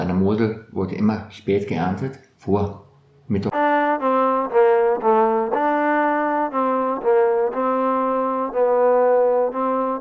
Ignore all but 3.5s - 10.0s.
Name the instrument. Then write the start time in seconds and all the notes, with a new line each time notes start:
trombone
3.52 D4
4.00 C4
4.50 A#3
5.01 A3
5.54 D4
6.51 C4
7.02 A#3
7.52 C4
8.52 B3
9.52 C4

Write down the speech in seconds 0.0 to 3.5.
an der Mosel wurde immer spät geerntet. Vor Mitte